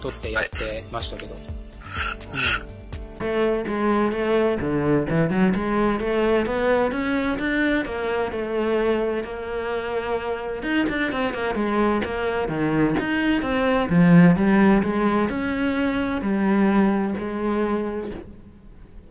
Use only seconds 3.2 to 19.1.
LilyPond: \new Staff \with { instrumentName = "cello" } { \time 4/4 \tempo 4 = 129 a4 gis4 a4 d4 | e8 fis8 gis4 a4 b4 | cis'4 d'4 ais4 a4~ | a4 ais2. |
dis'8 d'8 c'8 ais8 gis4 ais4 | dis4 dis'4 c'4 f4 | g4 gis4 cis'2 | g2 gis2 | }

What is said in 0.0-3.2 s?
撮ってやってましたけど。はい、う